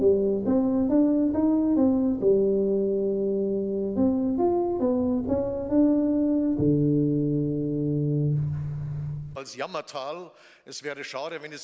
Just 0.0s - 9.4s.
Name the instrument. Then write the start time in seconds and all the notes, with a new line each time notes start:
tuba
0.00 G3
0.45 C4
0.89 D4
1.33 D#4
1.76 C4
2.20 G3
3.96 C4
4.38 F4
4.79 B3
5.27 C#4
5.69 D4
6.58 D3